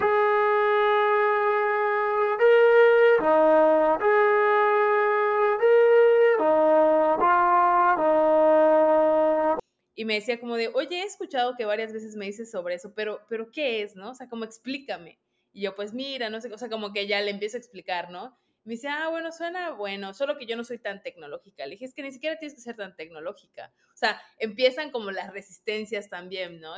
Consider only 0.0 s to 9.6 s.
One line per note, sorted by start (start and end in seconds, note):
0.00 2.39 G#4
2.39 3.19 A#4
3.19 3.99 D#4
4.00 5.59 G#4
5.59 6.38 A#4
6.38 7.18 D#4
7.20 7.97 F4
7.97 9.57 D#4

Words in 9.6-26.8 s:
Y me decía como de, oye, he escuchado que varias veces me dices sobre eso, pero, pero ¿qué es, no? O sea, como explícame. Y yo, pues mira, no sé, o sea, como que ya le empiezo a explicar, ¿no? Me dice, ah, bueno, suena bueno, solo que yo no soy tan tecnológica. Le dije, es que ni siquiera tienes que ser tan tecnológica. O sea, empiezan como las resistencias también, ¿no?